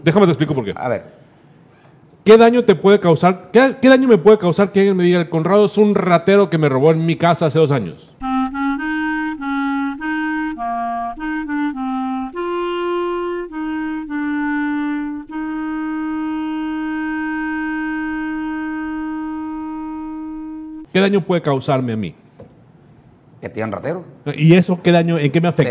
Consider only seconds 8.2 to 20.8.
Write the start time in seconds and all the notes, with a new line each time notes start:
8.21 C4
8.51 C#4
8.77 D#4
9.37 C#4
9.98 D#4
10.55 A#3
11.16 D#4
11.45 D4
11.72 C4
12.33 F4
13.48 D#4
14.06 D4
15.28 D#4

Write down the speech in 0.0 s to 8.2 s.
Déjame te explico por qué. A ver, ¿Qué daño te puede causar? ¿Qué, qué daño me puede causar que alguien me diga, el Conrado es un ratero que me robó en mi casa hace dos años?